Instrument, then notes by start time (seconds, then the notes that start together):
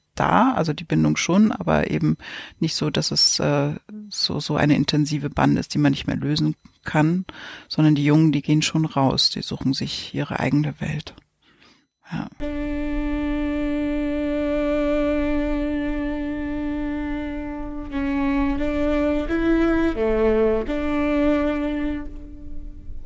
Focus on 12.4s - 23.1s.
viola
12.40 D4
17.90 C#4
18.58 D4
19.28 E4
19.95 A3
20.67 D4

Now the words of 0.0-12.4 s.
da, also die Bindung schon, aber eben nicht so, dass es äh, so so eine intensive Band ist, die man nicht mehr lösen kann, sondern die Jungen, die gehen schon raus, die suchen sich ihre eigene Welt. Ja,